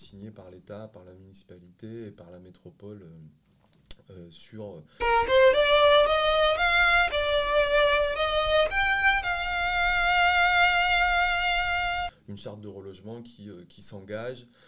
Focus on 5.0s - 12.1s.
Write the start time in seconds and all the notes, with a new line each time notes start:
5.00 A#4
5.27 C5
5.53 D5
6.06 D#5
6.57 F5
7.11 D5
8.15 D#5
8.70 G5
9.22 F5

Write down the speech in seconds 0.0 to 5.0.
signé par l'État, par la municipalité et par la métropole euh, euh, sur